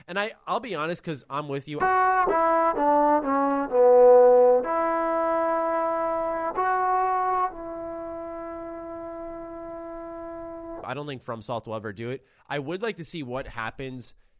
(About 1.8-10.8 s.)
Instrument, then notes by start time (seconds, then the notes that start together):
trombone
1.80 F#4
2.29 E4
2.75 D4
3.22 C#4
3.69 B3
4.63 E4
6.56 F#4
7.50 E4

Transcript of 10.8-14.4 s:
I don't think FromSoft will ever do it. I would like to see what happens